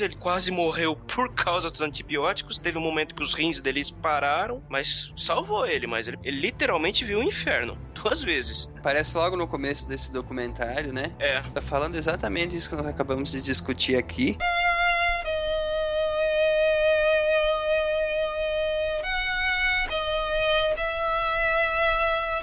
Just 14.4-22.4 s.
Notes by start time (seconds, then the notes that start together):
14.40 F5
15.24 D#5
19.02 F#5
19.89 D#5
20.77 E5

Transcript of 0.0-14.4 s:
Ele quase morreu por causa dos antibióticos. Teve um momento que os rins dele pararam, mas salvou ele. Mas ele, ele literalmente viu o inferno duas vezes. Parece logo no começo desse documentário, né? É. Tá falando exatamente isso que nós acabamos de discutir aqui.